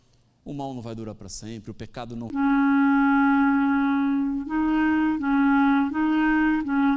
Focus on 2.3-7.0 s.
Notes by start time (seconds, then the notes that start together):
2.30 C#4
4.46 D#4
5.18 C#4
5.90 D#4
6.63 C#4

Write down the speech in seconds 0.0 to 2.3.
O mal não vai durar para sempre, o pecado não